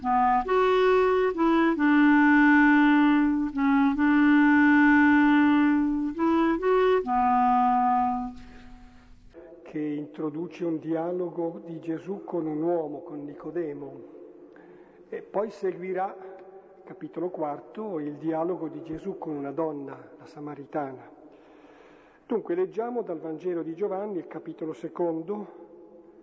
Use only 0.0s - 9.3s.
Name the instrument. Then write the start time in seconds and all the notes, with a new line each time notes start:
clarinet
0.00 B3
0.45 F#4
1.34 E4
1.75 D4
3.52 C#4
3.95 D4
6.14 E4
6.58 F#4
7.02 B3